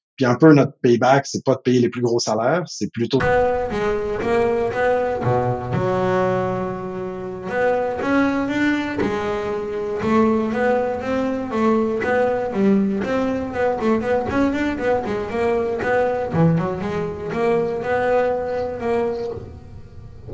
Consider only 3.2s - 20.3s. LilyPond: \new Staff \with { instrumentName = "double bass" } { \time 4/4 \tempo 4 = 119 b4 gis4 ais4 b4 | b,4 fis2.~ | fis8 b4 cis'4 d'4 gis8~ | gis4. a4 b4 c'8~ |
c'8 a4 b4 g4 c'8~ | c'8 b8 a8 b8 cis'8 d'8 b8 gis8 | ais4 b4 e8 fis8 gis4 | ais4 b2 ais4 | }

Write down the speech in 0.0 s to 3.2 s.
Puis un peu notre payback, c'est pas de payer les plus gros salaires, c'est plutôt